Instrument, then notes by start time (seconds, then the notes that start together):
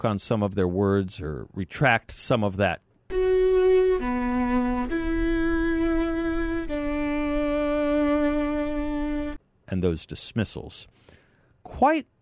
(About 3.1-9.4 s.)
viola
3.10 F#4
3.99 B3
4.89 E4
6.67 D4